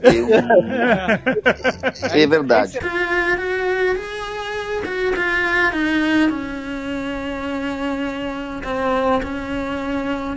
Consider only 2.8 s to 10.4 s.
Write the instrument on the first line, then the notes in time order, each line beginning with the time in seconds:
cello
2.82 F4
3.37 F#4
3.95 G#4
4.85 F#4
5.15 F4
5.72 D#4
6.29 C#4
8.63 C4
9.22 C#4